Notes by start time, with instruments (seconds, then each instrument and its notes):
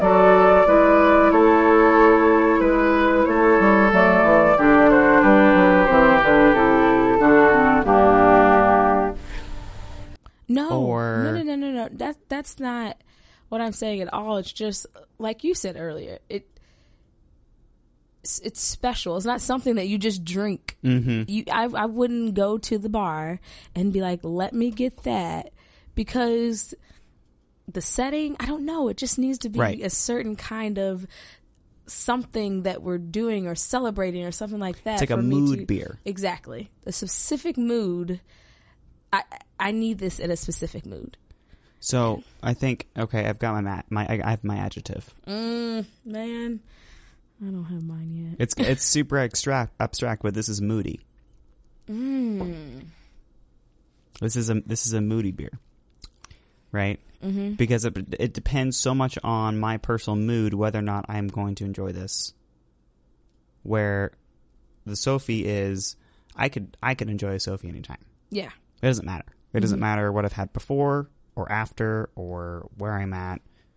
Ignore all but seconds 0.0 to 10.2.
0.00 bassoon F#3, clarinet F#4, oboe A4, flute D5
0.66 bassoon G#3, clarinet E4, oboe B4
1.31 bassoon A3, oboe A4, flute C#5
2.59 bassoon G#3, oboe B4, flute B4
3.25 bassoon A3, oboe A4, flute C#5
3.59 bassoon G3
3.90 bassoon F#3, clarinet A3, flute D5
4.23 bassoon E3
4.57 bassoon D3, clarinet D4, oboe G4
4.90 oboe F#4, flute C5
5.21 bassoon G3, oboe G4, flute B4
5.54 bassoon F#3
5.85 bassoon E3, clarinet C4, flute C5
6.22 bassoon D3, clarinet D4, flute B4
6.52 bassoon C3, clarinet E4, flute A4
7.18 bassoon D3, clarinet D4, oboe F#4
7.51 clarinet C4
7.83 bassoon G2, clarinet A#3, oboe D4, flute G4